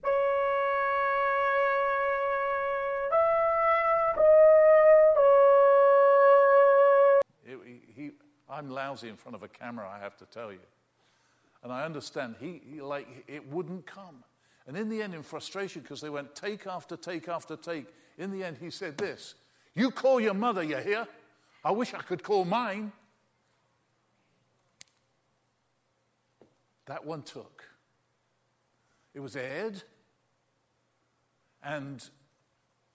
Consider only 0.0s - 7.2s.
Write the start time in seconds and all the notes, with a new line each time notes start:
0.03 C#5
3.11 E5
4.17 D#5
5.16 C#5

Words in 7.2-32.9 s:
It, he, I'm lousy in front of a camera, I have to tell you. And I understand, he, he like, it wouldn't come. And in the end, in frustration, because they went take after take after take, in the end, he said this You call your mother, you hear? I wish I could call mine. That one took. It was aired, and